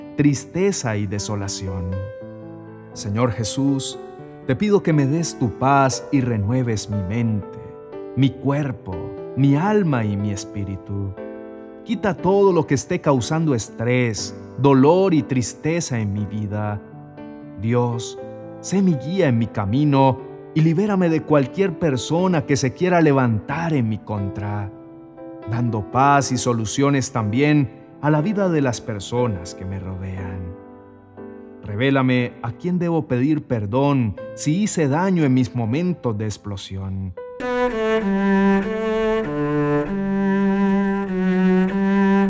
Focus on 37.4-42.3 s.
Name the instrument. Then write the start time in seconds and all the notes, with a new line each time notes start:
cello
37.40 B3
37.71 A3
38.01 G3
38.63 A3
39.25 D3
39.86 G3
41.07 F#3
41.70 G3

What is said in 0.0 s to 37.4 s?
tristeza y desolación. Señor Jesús, te pido que me des tu paz y renueves mi mente, mi cuerpo, mi alma y mi espíritu. Quita todo lo que esté causando estrés, dolor y tristeza en mi vida. Dios, sé mi guía en mi camino y libérame de cualquier persona que se quiera levantar en mi contra, dando paz y soluciones también a la vida de las personas que me rodean. Revélame a quién debo pedir perdón si hice daño en mis momentos de explosión,